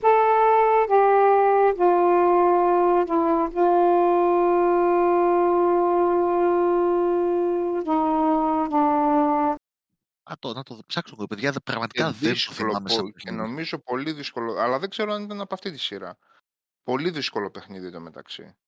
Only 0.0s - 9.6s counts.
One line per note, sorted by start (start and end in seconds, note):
0.02 0.86 A4
0.86 1.73 G4
1.74 3.05 F4
3.05 3.48 E4
3.50 7.83 F4
7.83 8.68 D#4
8.68 9.55 D4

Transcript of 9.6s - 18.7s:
Α, το, να το ψάξω εγώ, παιδιά. δε- Πραγματικά Και δεν το δύσκολο, θυμάμαι σαν πο- και παιχνίδι. νομίζω πολύ δύσκολο, αλλά δεν ξέρω αν ήταν από αυτή τη σειρά. Πολύ δύσκολο παιχνίδι το μεταξύ.